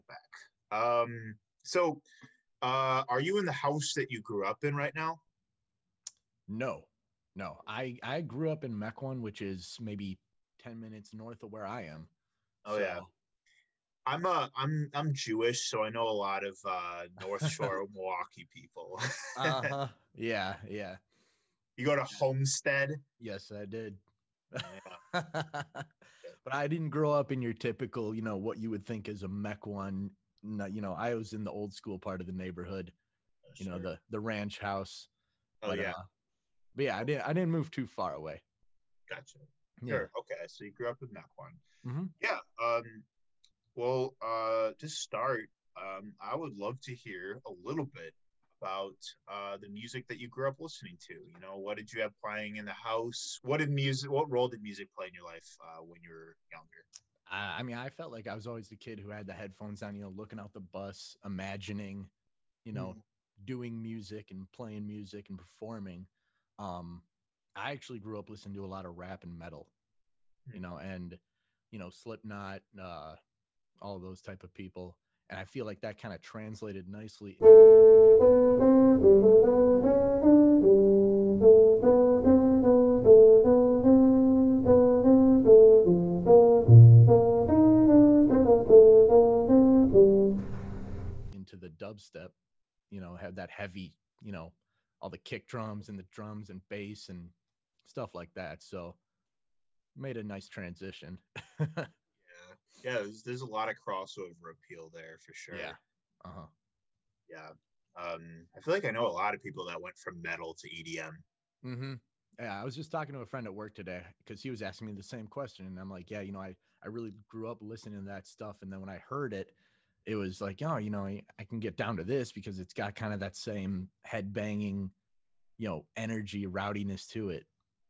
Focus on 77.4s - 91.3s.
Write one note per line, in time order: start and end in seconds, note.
77.41 78.19 A3
78.19 78.59 B3
78.59 79.00 C4
79.02 79.22 G3
79.22 79.42 A3
79.42 79.82 B3
79.82 80.22 C#4
80.22 80.61 D4
80.61 81.40 G3
81.40 81.81 A3
81.82 82.22 B3
82.24 82.62 C4
82.62 83.03 B3
83.04 83.44 A3
83.44 83.83 B3
83.83 84.63 C4
84.65 85.03 B3
85.03 85.43 C4
85.45 85.85 A3
85.85 86.25 F3
86.26 86.66 A#3
86.67 87.07 A#2
87.07 87.47 A#3
87.47 87.87 D#4
87.87 88.27 D4
88.30 88.45 C4
88.45 88.65 A#3
88.68 89.08 A3
89.09 89.48 A#3
89.48 89.88 C4
89.93 90.33 G3